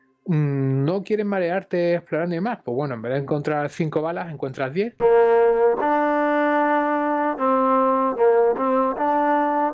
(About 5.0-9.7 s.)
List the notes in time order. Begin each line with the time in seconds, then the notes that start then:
5.00 A#3
5.80 D4
7.37 C4
8.16 A#3
8.56 C4
8.97 D4